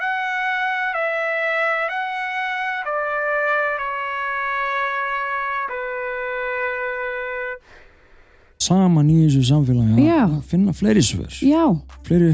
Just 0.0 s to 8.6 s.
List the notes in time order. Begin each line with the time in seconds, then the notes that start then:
0.00 F#5
0.94 E5
1.89 F#5
2.84 D5
3.78 C#5
5.69 B4